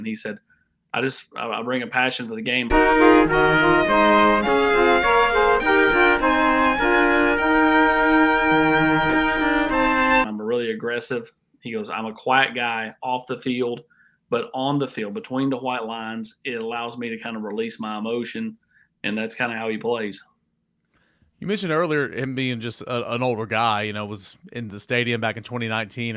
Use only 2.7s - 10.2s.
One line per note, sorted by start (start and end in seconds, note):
2.70 2.97 D#4
2.70 3.25 D#4
2.70 2.96 F#4
2.70 3.25 A#4
2.97 3.26 F4
2.97 3.28 G#4
3.25 3.83 D#3
3.25 3.56 F#4
3.25 3.86 A#4
3.32 4.41 D#5
3.58 3.87 F4
3.87 4.45 G#3
3.87 4.40 D#4
3.87 4.46 C5
4.40 4.69 C#4
4.40 5.58 F5
4.46 4.73 C#4
4.46 5.01 G#4
4.72 5.02 C4
4.72 5.02 F4
5.01 5.60 A#3
5.01 5.31 A#4
5.01 5.30 C#5
5.31 5.60 G#4
5.31 5.63 C5
5.59 5.89 D#4
5.59 5.90 G4
5.59 6.21 A#4
5.59 6.17 G5
5.90 6.19 D4
5.90 6.18 F4
6.18 6.77 C4
6.18 6.76 D#4
6.18 6.78 C5
6.18 7.37 G#5
6.78 7.37 D4
6.78 7.35 F4
6.78 9.69 A#4
7.35 10.24 D#4
7.35 8.51 D#4
7.35 9.70 G5
8.51 9.09 D#3
9.12 9.40 D#4
9.40 9.69 D4
9.69 10.24 C4
9.69 10.24 C5
9.69 10.24 A5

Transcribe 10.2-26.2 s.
I'm really aggressive. He goes, I'm a quiet guy off the field but on the field between the white lines, it allows me to kind of release my emotion, and that's kind of how he plays. You mentioned earlier him being just a, an older guy. You know, was in the stadium back in 2019.